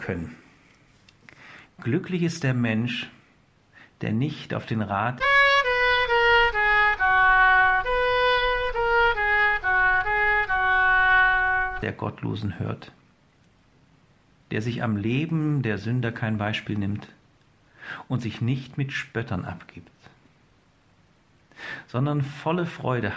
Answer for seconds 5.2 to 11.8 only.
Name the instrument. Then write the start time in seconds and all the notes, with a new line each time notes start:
oboe
5.20 C#5
5.64 B4
6.08 A#4
6.52 G#4
6.98 F#4
7.84 B4
8.74 A#4
9.15 G#4
9.62 F#4
10.04 G#4
10.47 F#4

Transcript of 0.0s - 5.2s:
können. Glücklich ist der Mensch, der nicht auf den Rat